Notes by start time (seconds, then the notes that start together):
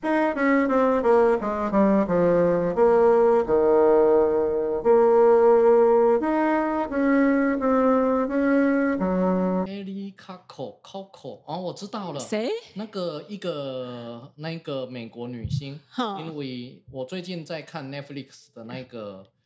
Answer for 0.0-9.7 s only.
0.03 D#4
0.35 C#4
0.68 C4
1.03 A#3
1.40 G#3
1.71 G3
2.07 F3
2.75 A#3
3.46 D#3
4.83 A#3
6.19 D#4
6.89 C#4
7.59 C4
8.28 C#4
8.99 F#3